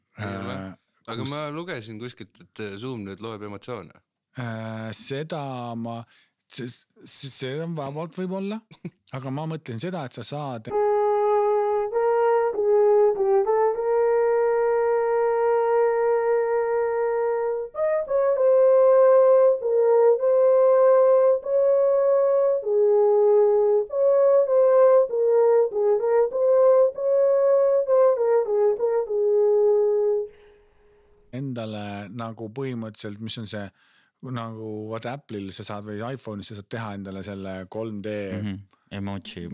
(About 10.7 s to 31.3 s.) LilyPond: \new Staff \with { instrumentName = "horn" } { \time 4/4 \tempo 4 = 98 gis'2 ais'4 gis'4 | g'8 a'8 ais'2.~ | ais'2.~ ais'8 dis''8 | cis''8 c''2 ais'4 c''8~ |
c''4. cis''2 gis'8~ | gis'4. cis''4 c''4 ais'8~ | ais'8 gis'8 ais'8 c''4 cis''4. | c''8 ais'8 gis'8 ais'8 gis'2 | }